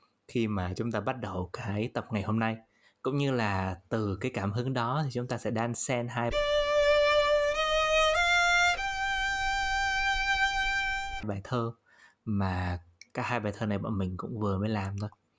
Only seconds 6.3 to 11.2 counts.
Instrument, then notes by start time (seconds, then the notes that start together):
violin
6.32 D5
7.54 D#5
8.15 F5
8.77 G5